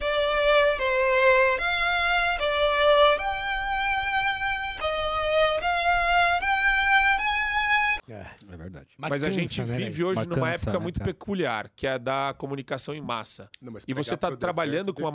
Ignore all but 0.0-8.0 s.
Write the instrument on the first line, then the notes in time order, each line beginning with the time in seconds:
violin
0.00 D5
0.78 C5
1.58 F5
2.39 D5
3.18 G5
4.80 D#5
5.61 F5
6.40 G5
7.18 G#5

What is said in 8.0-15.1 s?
É. É verdade. Mas, a cansa, gente né, vive hoje Mas numa cansa, época né, muito cara? peculiar, que é a da comunicação em massa. Não, mas e você está trabalhando com define.